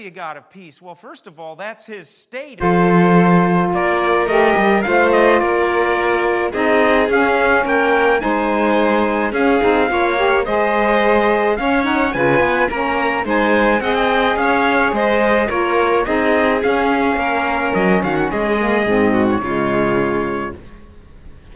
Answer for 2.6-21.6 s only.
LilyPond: <<
  \new Staff \with { instrumentName = "trumpet" } { \time 4/4 \tempo 4 = 107 c''2 d''4 dis''4 | f''8 dis''8 d''2 dis''4 | f''4 g''4 gis''2 | f''2 dis''2 |
f''8 fis''8 gis''4 ais''4 gis''4 | fis''16 g''8. f''4 dis''4 cis''4 | dis''4 f''2 dis''8 f''16 fis''16 | dis''4.~ dis''16 cis''2~ cis''16 | }
  \new Staff \with { instrumentName = "violin" } { \time 4/4 a'2 ais'2 | c''4 ais'2 gis'4~ | gis'4 ais'4 c''2 | gis'4 cis''4 c''2 |
cis''4 b'4 ais'4 c''4 | dis''4 cis''4 c''4 ais'4 | gis'2 ais'4. fis'8 | gis'4. fis'8 f'2 | }
  \new Staff \with { instrumentName = "saxophone" } { \time 4/4 f'2. g'4 | f'2. dis'4 | cis'2 dis'2 | cis'8 dis'8 f'8 g'8 gis'2 |
cis'8 dis'8 f'4 cis'4 dis'4 | gis'2. f'4 | dis'4 cis'2.~ | cis'8 ais8 c'4 gis2 | }
  \new Staff \with { instrumentName = "cello" } { \time 4/4 f2 ais4 a8 g8 | a4 ais2 c'4 | cis'4 ais4 gis2 | cis'8 c'8 ais4 gis2 |
cis'4 cis8 b8 ais4 gis4 | c'4 cis'4 gis4 ais4 | c'4 cis'4 ais4 fis8 dis8 | gis4 gis,4 cis2 | }
>>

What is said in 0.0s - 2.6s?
He a God of peace? Well, first of all, that's His state